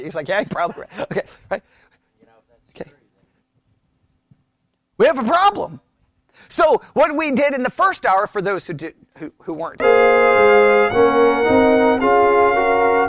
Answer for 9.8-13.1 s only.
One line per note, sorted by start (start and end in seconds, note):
9.80 10.36 A#3
9.80 10.91 G#4
9.80 10.89 C5
9.80 10.90 F5
10.36 10.90 G#3
10.90 11.47 A#3
10.90 11.44 C#4
10.90 12.00 A#4
10.90 11.99 F#5
11.44 12.01 C4
11.44 11.98 D#4
12.00 13.08 C#4
12.00 12.55 F4
12.00 12.53 G#4
12.00 13.08 F5
12.53 13.08 F#4
12.53 13.07 A#4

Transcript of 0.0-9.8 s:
He's like, yeah, probably right. Okay, right? Okay. We have a problem. So, what we did in the first hour, for those who, did, who, who weren't